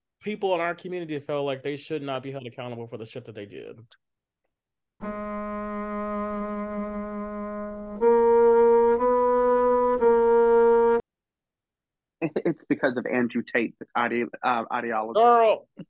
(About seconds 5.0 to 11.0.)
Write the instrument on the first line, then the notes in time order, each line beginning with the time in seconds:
bassoon
5.01 G#3
8.00 A#3
8.98 B3
10.00 A#3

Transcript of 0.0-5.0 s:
People in our community felt like they should not be held accountable for the shit that they did